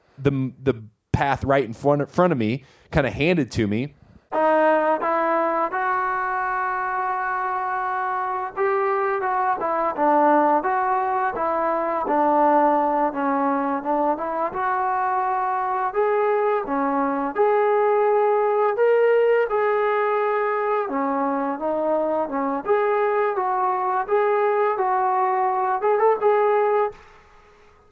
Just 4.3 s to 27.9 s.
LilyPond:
\new Staff \with { instrumentName = "trombone" } { \time 4/4 \tempo 4 = 85 dis'4 e'4 fis'2~ | fis'2 g'4 fis'8 e'8 | d'4 fis'4 e'4 d'4~ | d'8 cis'4 d'8 e'8 fis'4.~ |
fis'8 gis'4 cis'4 gis'4.~ | gis'8 ais'4 gis'2 cis'8~ | cis'8 dis'4 cis'8 gis'4 fis'4 | gis'4 fis'4. gis'16 a'16 gis'4 | }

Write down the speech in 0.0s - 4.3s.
the the path right in front front of me, kind of handed to me